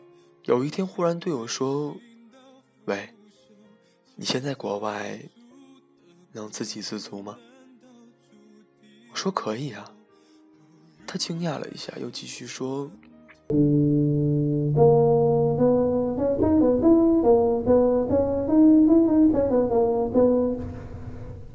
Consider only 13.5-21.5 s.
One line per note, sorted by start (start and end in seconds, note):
13.50 14.74 D3
14.76 15.58 A#3
15.58 16.17 B3
16.17 16.38 C#4
16.42 16.60 D#4
16.60 16.81 B3
16.82 17.23 E4
17.23 17.64 A#3
17.66 18.07 B3
18.09 18.48 C#4
18.48 18.87 D#4
18.87 19.07 E4
19.07 19.28 D#4
19.33 19.50 C#4
19.50 19.70 B3
19.70 20.11 A#3
20.14 20.55 B3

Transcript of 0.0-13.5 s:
有一天忽然对我说：“喂，你现在国外能自给自足吗？”我说：“可以啊。”他惊讶了一下，又继续说